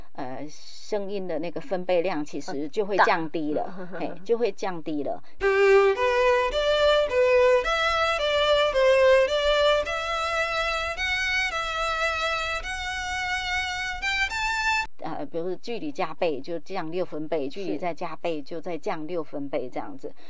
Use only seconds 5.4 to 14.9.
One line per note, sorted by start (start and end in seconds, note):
5.41 5.95 G4
5.95 6.51 B4
6.51 7.07 D5
7.09 7.64 B4
7.64 8.18 E5
8.18 8.72 D5
8.72 9.27 C5
9.27 9.83 D5
9.85 10.97 E5
10.97 11.51 F#5
11.51 12.62 E5
12.62 14.01 F#5
14.01 14.29 G5
14.29 14.85 A5